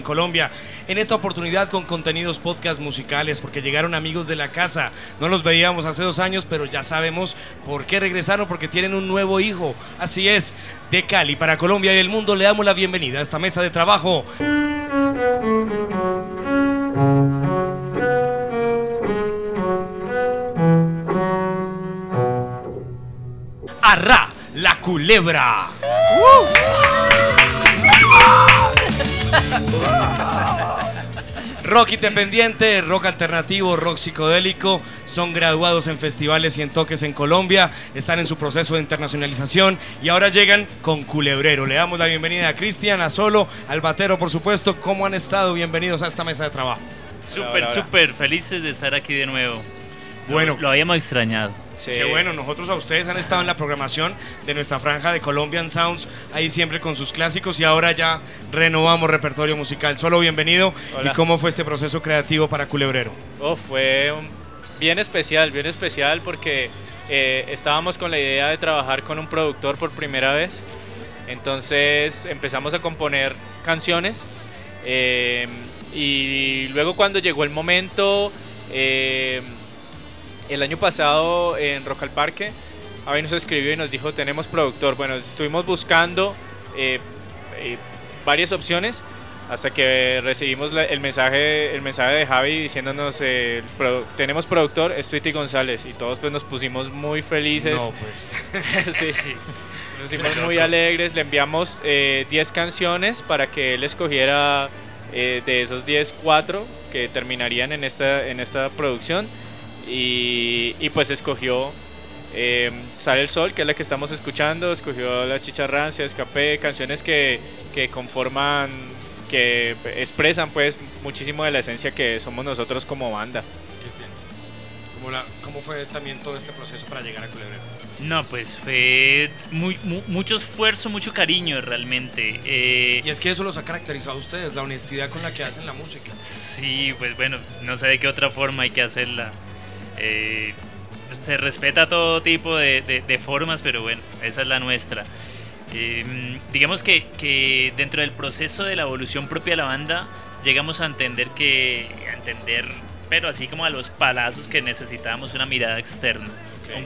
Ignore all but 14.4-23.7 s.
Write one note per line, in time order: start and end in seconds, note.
14.40 14.89 D4
14.89 15.15 C#4
15.15 15.41 B3
15.42 15.67 A3
15.68 15.91 G#3
15.91 16.43 F#3
16.43 16.95 C#4
16.95 17.44 C#3
17.44 17.96 F#3
17.99 18.50 B3
18.50 19.02 A#3
19.05 19.56 G#3
19.56 20.07 F#3
20.07 20.56 B3
20.56 21.08 E3
21.11 22.14 F#3
22.14 22.66 B2